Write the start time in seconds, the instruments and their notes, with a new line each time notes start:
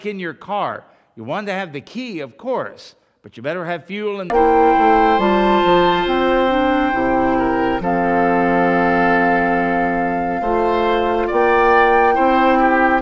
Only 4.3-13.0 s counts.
4.30 bassoon A#3, clarinet E4, oboe C5, flute G5
4.78 bassoon A3
5.18 bassoon G3, clarinet F4, flute A5
5.64 bassoon F3
6.06 bassoon C4, flute G5
6.48 clarinet D4
6.92 bassoon C3, clarinet E4
7.38 oboe A#4
7.80 bassoon F3, clarinet C4, oboe A4, flute F5
10.41 bassoon A3, clarinet F4, oboe C5
11.27 bassoon A#3, oboe D5, flute G5
12.14 bassoon C4, clarinet E4, oboe C5
12.59 oboe G4